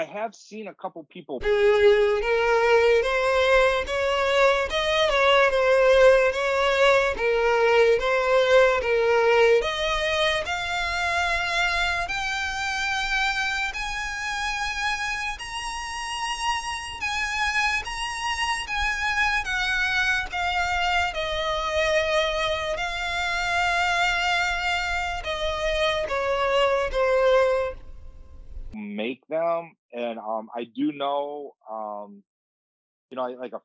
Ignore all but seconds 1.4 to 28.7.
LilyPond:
\new Staff \with { instrumentName = "violin" } { \time 4/4 \tempo 4 = 73 gis'4 ais'4 c''4 cis''4 | dis''8 cis''8 c''4 cis''4 ais'4 | c''4 ais'4 dis''4 f''4~ | f''4 g''2 gis''4~ |
gis''4 ais''2 gis''4 | ais''4 gis''4 fis''4 f''4 | dis''2 f''2~ | f''4 dis''4 cis''4 c''4 | }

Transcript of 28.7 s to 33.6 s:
make them, and um, I do know, um, you know, like a